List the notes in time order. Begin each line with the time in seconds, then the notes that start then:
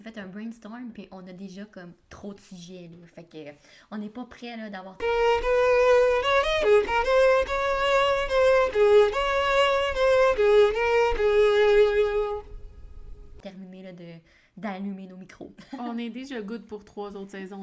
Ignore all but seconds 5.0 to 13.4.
5.00 A#4
5.42 B4
6.22 C#5
6.43 D#5
6.63 G#4
6.87 A#4
7.04 C5
7.47 C#5
8.28 C5
8.73 G#4
9.12 C#5
9.94 C5
10.36 G#4
10.74 A#4
11.17 G#4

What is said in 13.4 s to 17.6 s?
terminé, là, de, d'allumer nos micros. On est déjà good pour trois autres saisons,